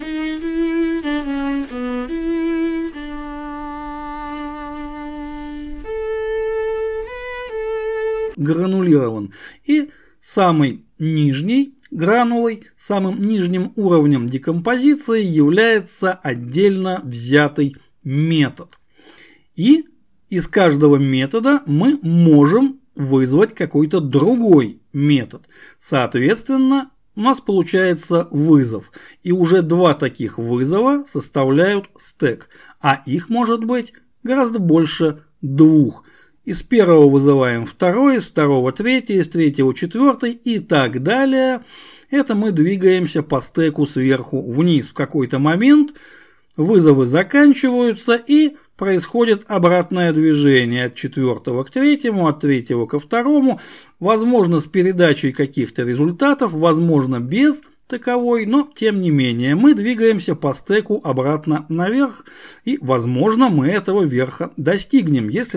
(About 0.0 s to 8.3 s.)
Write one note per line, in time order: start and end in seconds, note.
0.00 0.41 D#4
0.41 1.03 E4
1.03 1.23 D4
1.23 1.65 C#4
1.70 2.09 B3
2.09 2.92 E4
2.93 5.84 D4
5.84 7.07 A4
7.07 7.49 B4
7.49 8.32 A4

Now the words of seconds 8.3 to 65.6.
гранулирован. И самый нижний гранулой, самым нижним уровнем декомпозиции является отдельно взятый метод. И из каждого метода мы можем вызвать какой-то другой метод. Соответственно, у нас получается вызов. И уже два таких вызова составляют стек а их может быть гораздо больше двух. Из первого вызываем второй, из второго третий, из третьего четвертый и так далее. Это мы двигаемся по стеку сверху вниз. В какой-то момент вызовы заканчиваются и происходит обратное движение от четвертого к третьему, от третьего ко второму, возможно с передачей каких-то результатов, возможно без– таковой, но тем не менее мы двигаемся по стеку обратно наверх и возможно мы этого верха достигнем, если